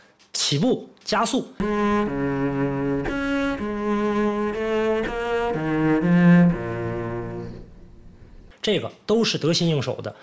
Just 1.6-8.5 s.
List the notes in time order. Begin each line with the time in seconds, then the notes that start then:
1.60 G#3
2.06 C#3
3.08 C#4
3.58 G#3
4.54 A3
5.06 A#3
5.54 D#3
6.02 F3
6.52 A#2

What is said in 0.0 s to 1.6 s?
起步、加速。